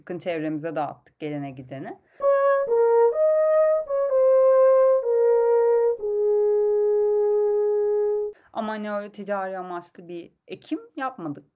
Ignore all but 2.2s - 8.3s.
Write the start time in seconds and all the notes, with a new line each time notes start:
2.20 C#5
2.67 A#4
3.12 D#5
3.86 C#5
4.09 C5
5.02 A#4
5.99 G#4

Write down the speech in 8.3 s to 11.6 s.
Ama hani öyle ticari amaçlı bir ekim yapmadık.